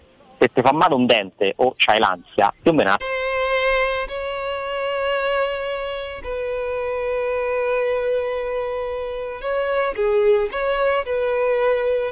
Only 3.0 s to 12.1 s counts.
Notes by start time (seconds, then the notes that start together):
3.00 C5
4.07 C#5
6.23 B4
9.41 C#5
9.96 G#4
10.51 C#5
11.05 B4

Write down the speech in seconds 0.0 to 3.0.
se ti fa male un dente o c'hai l'ansia, più o meno è la